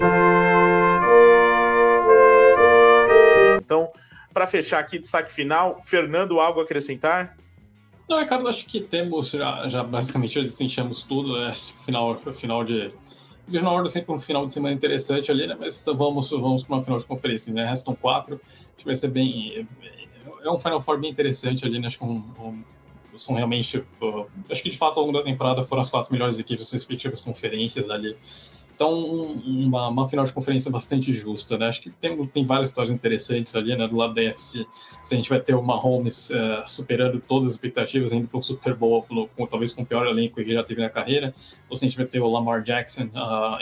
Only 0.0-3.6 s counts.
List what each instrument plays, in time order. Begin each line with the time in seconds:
0.00 tuba F3, trombone F4, horn A4, trumpet C5
1.00 tuba A#3, horn A#4, trumpet D5
2.03 tuba A3, horn C5, trumpet C5
2.56 tuba A#3, horn A#4, trumpet D5
3.07 tuba A3, trombone G4, trumpet D#5
3.35 tuba G3